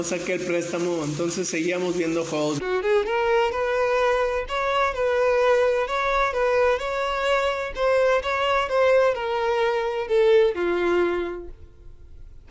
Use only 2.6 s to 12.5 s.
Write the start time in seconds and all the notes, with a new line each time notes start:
2.60 F#4
2.82 G#4
3.06 A#4
3.51 B4
4.48 C#5
4.94 B4
5.87 C#5
6.33 B4
6.79 C#5
7.75 C5
8.22 C#5
8.69 C5
9.14 A#4
10.07 A4
10.54 F4